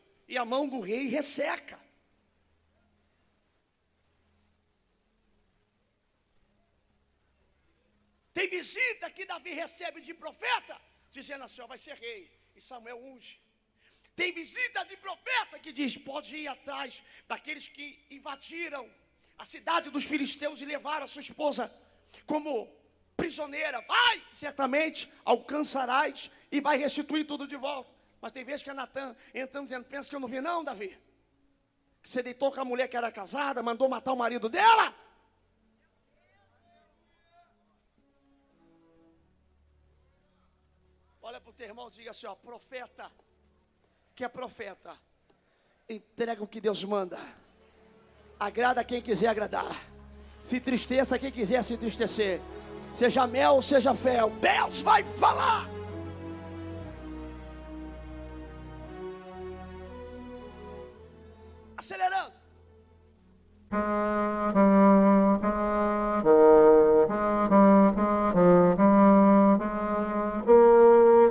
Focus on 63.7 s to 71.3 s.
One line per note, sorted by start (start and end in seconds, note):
63.72 64.53 G#3
64.53 65.38 G3
65.42 66.23 G#3
66.23 67.07 D#3
67.08 67.49 G#3
67.49 67.91 G3
67.96 68.33 G#3
68.33 68.76 F3
68.76 69.58 G3
69.58 70.43 G#3
70.46 71.30 A#3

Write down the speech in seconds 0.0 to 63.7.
E a mão do rei resseca. Tem visita que Davi recebe de profeta, dizendo assim: ó, vai ser rei. E Samuel unge. Tem visita de profeta que diz: pode ir atrás daqueles que invadiram a cidade dos filisteus e levaram a sua esposa como prisioneira, vai, certamente alcançarás e vai restituir tudo de volta. Mas tem vezes que é Natan entrando dizendo: Pensa que eu não vi, não, Davi. Que você deitou com a mulher que era casada, mandou matar o marido dela. Olha para o teu irmão e diga assim: ó, profeta, que é profeta, entrega o que Deus manda, agrada quem quiser agradar, se tristeça quem quiser se entristecer seja mel, seja fel, Deus vai falar. Acelerando.